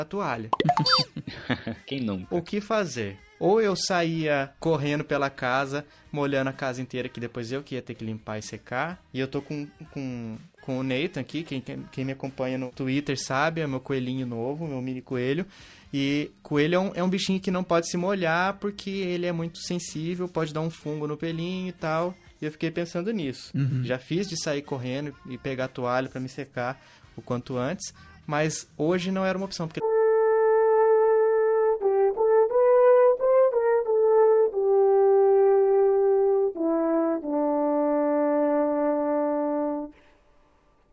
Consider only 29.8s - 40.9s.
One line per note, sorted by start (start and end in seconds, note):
29.80 31.80 A4
31.80 32.14 G4
32.16 32.50 A4
32.50 33.17 B4
33.19 33.52 C5
33.52 33.85 A#4
33.85 34.52 A4
34.52 36.54 G4
36.54 37.22 E4
37.22 39.92 D4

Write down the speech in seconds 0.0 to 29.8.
toalha. Quem nunca? O que fazer? Ou eu saía correndo pela casa, molhando a casa inteira, que depois eu que ia ter que limpar e secar. E eu tô com, com, com o Nathan aqui, quem, quem, quem me acompanha no Twitter sabe, é meu coelhinho novo, meu mini coelho. E coelho é um, é um bichinho que não pode se molhar porque ele é muito sensível, pode dar um fungo no pelinho e tal. E eu fiquei pensando nisso. Uhum. Já fiz de sair correndo e pegar a toalha para me secar o quanto antes. Mas hoje não era uma opção, porque